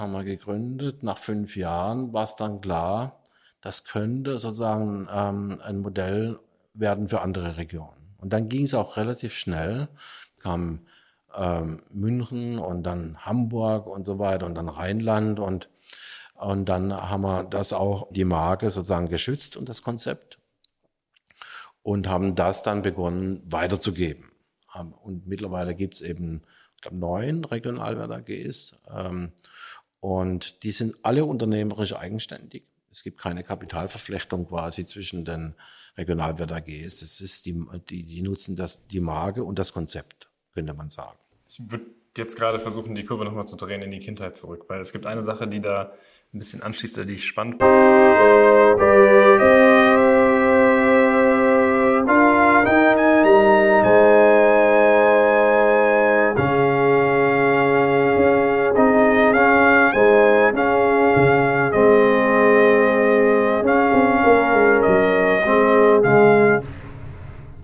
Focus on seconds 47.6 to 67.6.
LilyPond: <<
  \new Staff \with { instrumentName = "trumpet" } { \time 4/4 \tempo 4 = 101 c''2 d''4 dis''4 | e''2.~ e''8 f''8~ | f''8 g''8 gis''8 ais''4 gis''4.~ | gis''2~ gis''8. f''4~ f''16~ |
f''2~ f''8. dis''4 f''16~ | f''8. gis''4 f''2 dis''16~ | dis''2. f''4~ | f''4 dis''2 f''4 | }
  \new Staff \with { instrumentName = "horn" } { \time 4/4 g'4 c''4 b'4 c''4~ | c''2.~ c''8 ais'8~ | ais'2~ ais'8 c''4.~ | c''2~ c''8. gis'4~ gis'16~ |
gis'1~ | gis'8. c''4 gis'2~ gis'16~ | gis'1 | ais'2 gis'2 | }
  \new Staff \with { instrumentName = "trombone" } { \time 4/4 dis'2 g'2~ | g'2.~ g'8 f'8~ | f'8 dis'2.~ dis'8~ | dis'2~ dis'8. cis'4~ cis'16~ |
cis'2~ cis'8. dis'4 cis'16~ | cis'8. dis'4 cis'2 c'16~ | c'2. cis'4~ | cis'2 c'4 gis4 | }
  \new Staff \with { instrumentName = "tuba" } { \time 4/4 c'4 gis4 g4 c'4~ | c'2.~ c'8 d'8~ | d'8 dis'4 g4 gis4.~ | gis2~ gis8. cis4~ cis16~ |
cis4.~ cis16 cis'4 c'4 cis'16~ | cis'8. gis4 cis'4 cis4 gis16~ | gis2. cis'8 c'8 | ais8 gis8 fis4 gis4 cis4 | }
>>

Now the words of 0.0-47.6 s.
haben wir gegründet. Nach fünf Jahren war es dann klar, das könnte sozusagen ähm, ein Modell werden für andere Regionen. Und dann ging es auch relativ schnell, kam ähm, München und dann Hamburg und so weiter und dann Rheinland und und dann haben wir das auch die Marke sozusagen geschützt und das Konzept und haben das dann begonnen weiterzugeben. Und mittlerweile gibt's eben ich glaube, neun Regionalwert AGs ähm, und die sind alle unternehmerisch eigenständig. Es gibt keine Kapitalverflechtung quasi zwischen den Regionalwert AGs. Es ist die, die, die nutzen das, die Marke und das Konzept könnte man sagen. Ich würde jetzt gerade versuchen, die Kurve nochmal zu drehen in die Kindheit zurück, weil es gibt eine Sache, die da ein bisschen anschließt, die ich spannend